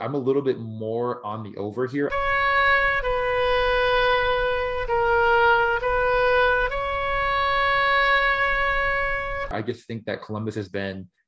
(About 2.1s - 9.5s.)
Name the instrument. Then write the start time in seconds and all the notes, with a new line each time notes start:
oboe
2.10 C#5
3.02 B4
4.87 A#4
5.81 B4
6.69 C#5